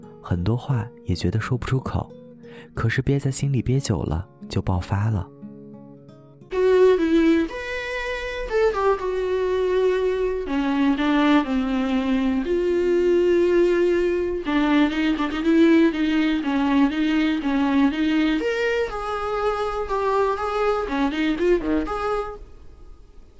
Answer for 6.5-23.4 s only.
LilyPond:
\new Staff \with { instrumentName = "viola" } { \time 4/4 \tempo 4 = 121 fis'4 e'4 b'2 | a'8 g'8 fis'2. | cis'4 d'4 c'2 | f'1 |
d'4 dis'8 d'16 dis'16 e'4 dis'4 | cis'4 dis'4 cis'4 dis'4 | ais'4 gis'2 g'4 | gis'4 cis'8 dis'8 f'8 dis8 gis'4 | }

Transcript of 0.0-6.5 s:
很多话也觉得说不出口，可是憋在心里憋久了就爆发了。”